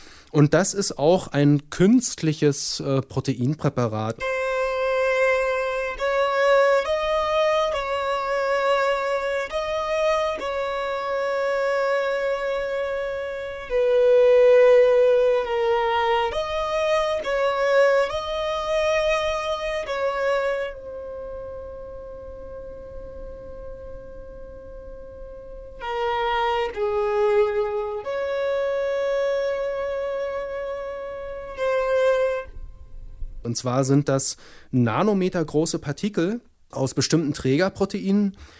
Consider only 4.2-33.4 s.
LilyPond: \new Staff \with { instrumentName = "violin" } { \time 4/4 \tempo 4 = 68 c''2 cis''4 dis''4 | cis''2 dis''4 cis''4~ | cis''2~ cis''8. b'4~ b'16~ | b'8. ais'4 dis''4 cis''4 dis''16~ |
dis''4.~ dis''16 cis''4 c''4~ c''16~ | c''1~ | c''8 ais'4 gis'4. cis''4~ | cis''2. c''4 | }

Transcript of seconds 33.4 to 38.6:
Und zwar sind das nanometergroße Partikel aus bestimmten Trägerproteinen.